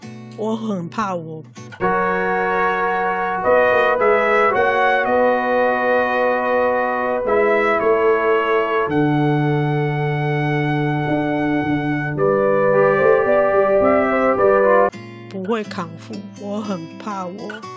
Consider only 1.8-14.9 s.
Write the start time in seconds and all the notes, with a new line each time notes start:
1.80 F#3 F#4 A#4 C#5
3.42 B3 B4 D#5
3.71 A#3
3.99 G#3 G#4 E5
4.50 A#3 F#4 C#5 F#5
5.05 B3 B4 D#5
7.24 G#3 E4 E5
7.79 A3 A4 C#5
8.87 D3 D4 F#5
11.07 D4
11.62 D3
12.15 G3 B4 D5
12.72 G4
12.96 A3 C5
13.25 B3 D5
13.52 G3
13.80 C4 E5
14.09 C5
14.36 G3 B4 D5
14.63 F4